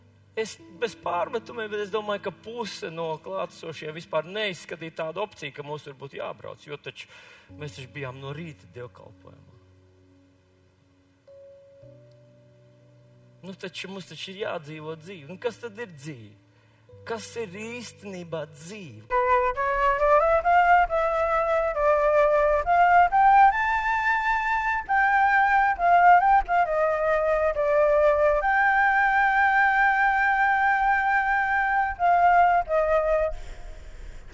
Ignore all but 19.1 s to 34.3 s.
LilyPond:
\new Staff \with { instrumentName = "flute" } { \time 4/4 \tempo 4 = 135 b'4 cis''4 d''8 e''8 f''4 | e''2 d''2 | f''4 g''4 a''2~ | a''4 g''2 f''4 |
g''8 f''8 dis''2 d''4~ | d''4 g''2.~ | g''1~ | g''4 f''4. dis''4. | }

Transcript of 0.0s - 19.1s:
Es bez pārmetumiem, bet es domāju, ka puse no klātesošiem vispār neizskatīja tādu opciju, ka mums tur būtu jābrauc. Jo taču mēs taču bijām no rīta dievkalpojumā. Nu, taču mums taču ir jādzīvo dzīve. Nu, kas tad ir dzīve? Kas ir īstenībā dzīve?